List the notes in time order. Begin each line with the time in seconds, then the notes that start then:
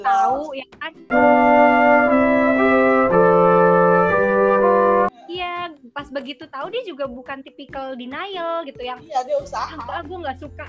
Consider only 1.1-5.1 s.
1.10 B3 D4 D5 F5
2.05 C4 E4 E5
2.57 G4 C5
3.09 F3 A4 D5
4.09 G3 G4 B4
4.61 F4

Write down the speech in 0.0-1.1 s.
tahu ya kan?